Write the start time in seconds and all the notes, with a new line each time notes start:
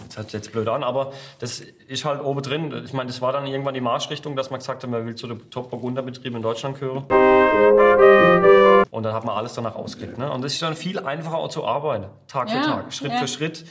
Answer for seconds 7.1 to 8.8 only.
7.10 C4 D#4 G4 C5
7.52 G#3 C5
7.77 F4 D5
7.96 G3 G4 D#5
8.20 F3
8.41 G3 B4 D5
8.64 F4